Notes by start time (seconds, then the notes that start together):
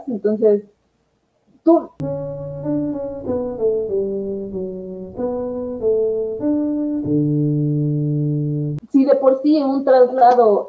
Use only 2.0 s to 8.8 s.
2.00 C#4
2.63 D4
2.92 C#4
3.26 B3
3.58 A3
3.88 G3
4.51 F#3
5.17 B3
5.80 A3
6.40 D4
7.04 D3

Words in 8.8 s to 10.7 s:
si de por sí en un traslado,